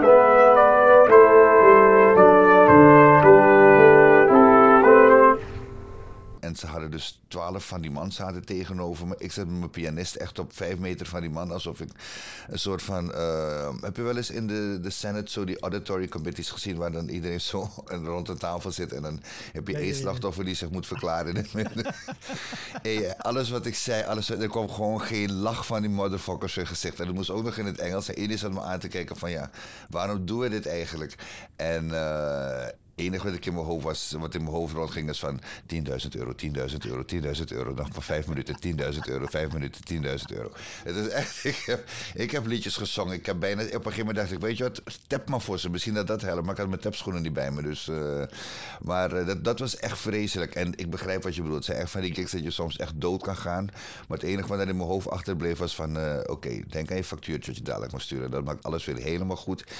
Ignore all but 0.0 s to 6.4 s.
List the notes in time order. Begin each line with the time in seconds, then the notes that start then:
0.00 G#3 B3 B4 E5
0.55 D5
1.06 A3 E4 A4 C5
1.60 G3
2.15 F#3 D4 D5
2.67 D3 C5
3.22 G3 G4 B4
3.76 A3
4.27 C4 E4 A4
4.82 A3 C4 B4
5.09 C5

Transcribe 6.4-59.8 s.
En ze hadden dus twaalf van die man zaten tegenover me. Ik zat met mijn pianist echt op vijf meter van die man. Alsof ik een soort van... Uh, heb je wel eens in de, de Senate zo die auditory committees gezien... waar dan iedereen zo rond de tafel zit... en dan heb je één slachtoffer die zich moet verklaren. in het midden. hey, alles wat ik zei, alles, er kwam gewoon geen lach van die motherfuckers in gezicht. En dat moest ook nog in het Engels. En iedereen zat me aan te kijken van ja, waarom doen we dit eigenlijk? En uh, enige wat ik in mijn hoofd was, wat in mijn hoofd rondging, is van 10.000 euro, 10.000 euro, 10.000 euro. Nog maar vijf minuten, 10.000 euro, vijf minuten, 10.000 euro. Het is echt, ik heb, ik heb liedjes gezongen. Ik heb bijna, op een gegeven moment dacht ik, weet je wat, tap maar voor ze. Misschien dat dat helpt. Maar ik had mijn tapschoenen niet bij me. Dus, uh, maar uh, dat, dat was echt vreselijk. En ik begrijp wat je bedoelt. Het zijn echt van die gigs dat je soms echt dood kan gaan. Maar het enige wat er in mijn hoofd achterbleef was van, uh, oké, denk aan je factuurtje dat je dadelijk moet sturen. Dat maakt alles weer helemaal goed.